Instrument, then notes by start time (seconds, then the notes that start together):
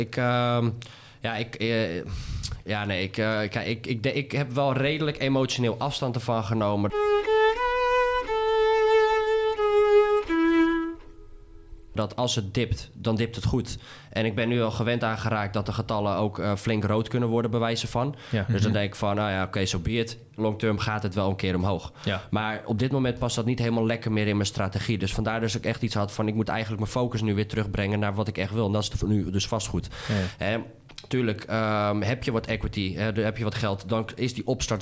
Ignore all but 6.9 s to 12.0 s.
violin
6.90 G#4
7.25 A4
7.56 B4
8.26 A4
9.56 G#4
10.28 E4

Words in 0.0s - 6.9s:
Ik, ehm, ja, ik, eh, ja, nee, ik, eh, kijk, ik, ik, ik heb wel redelijk emotioneel afstand ervan genomen